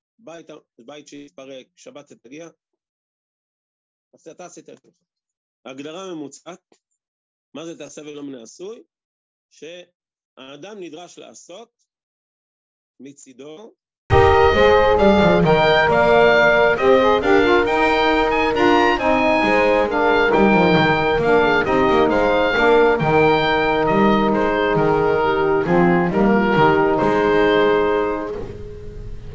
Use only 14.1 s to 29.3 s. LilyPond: <<
  \new Staff \with { instrumentName = "oboe" } { \time 4/4 \tempo 4 = 135 dis''2 f''4 g''4 | f''2 dis''4 f''4 | g''4. gis''8 ais''4 gis''4~ | gis''4 f''4 g''2 |
f''4 dis''4 f''2 | g''2 dis''4 c''4 | ais'2 gis'4 ais'4~ | ais'4 c''2. | }
  \new Staff \with { instrumentName = "horn" } { \time 4/4 ais'4 c''4 d''4 dis''4 | d''2 c''4 ais'4~ | ais'2. dis''4 | c''4 ais'2.~ |
ais'8 gis'8 g'4 c''4 ais'4~ | ais'2.~ ais'8 gis'8~ | gis'4 g'4 f'4 dis'8 f'8 | g'4 gis'2. | }
  \new Staff \with { instrumentName = "saxophone" } { \time 4/4 g'4 gis'2 ais'4~ | ais'2 g'8 gis'8 g'8 f'8 | dis'2 f'4 dis'4~ | dis'4 d'4 dis'2 |
d'4 dis'2 d'4 | dis'1~ | dis'2 c'4 ais4 | dis'1 | }
  \new Staff \with { instrumentName = "double bass" } { \time 4/4 dis'4 gis4 g8 f8 dis4 | ais2 c'4 d'4 | dis'2 d'4 c'4 | gis2 g8 f8 dis4 |
ais4 c'8 ais8 gis4 ais4 | dis2 g4 gis4 | dis2 f4 g4 | dis4 gis2. | }
>>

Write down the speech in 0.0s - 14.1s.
בית, בית שהתפרק, שבת תגיע, אז אתה עשית את שלך. ההגדרה ממוצעת, מה זה תעשה ולא מן העשוי? שהאדם נדרש לעשות מצידו